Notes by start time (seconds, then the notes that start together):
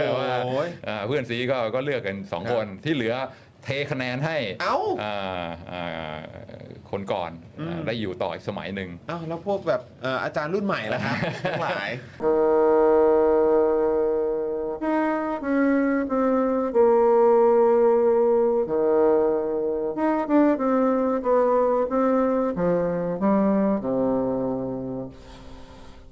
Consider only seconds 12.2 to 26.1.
12.20 D#3
14.80 D#4
15.41 C#4
16.08 C4
16.72 A#3
18.66 D#3
19.95 D#4
20.27 D4
20.57 C4
21.22 B3
21.89 C4
22.55 F3
23.19 G3
23.80 C3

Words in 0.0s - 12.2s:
ว่าอ่าเพื่อนซีก็ก็เลือกกันสองครับคนที่เหลือเทคะแนนให้เอ้าอ่าอ่าคนก่อนอ่าได้อยู่ต่ออีกสมัยหนึ่งอ้าวแล้วพวกแบบเอ่ออาจารย์รุ่นใหม่ล่ะครับทั้งหลาย